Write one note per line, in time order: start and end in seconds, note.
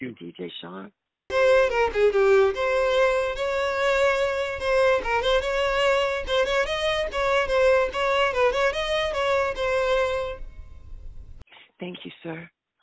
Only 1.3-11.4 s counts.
1.30 1.69 C5
1.69 1.90 A#4
1.93 2.12 G#4
2.12 2.54 G4
2.54 3.35 C5
3.35 4.59 C#5
4.59 5.01 C5
5.03 5.22 A#4
5.22 5.41 C5
5.41 6.24 C#5
6.27 6.45 C5
6.45 6.65 C#5
6.65 7.07 D#5
7.12 7.47 C#5
7.47 7.89 C5
7.93 8.33 C#5
8.33 8.52 B4
8.52 8.72 C#5
8.72 9.13 D#5
9.13 9.54 C#5
9.55 10.38 C5